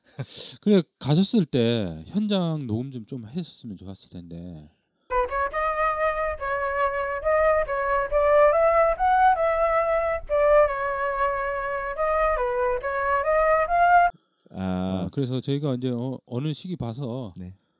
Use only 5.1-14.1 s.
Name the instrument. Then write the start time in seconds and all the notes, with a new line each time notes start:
flute
5.10 B4
5.29 C#5
5.51 D#5
6.39 C#5
7.21 D#5
7.67 C#5
8.10 D5
8.52 E5
8.97 F#5
9.35 E5
10.29 D5
10.67 C#5
11.96 D#5
12.36 B4
12.81 C#5
13.23 D#5
13.67 F5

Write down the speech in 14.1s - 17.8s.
아, 어, 그래서 저희가 이제 어, 어느 시기 봐서 네.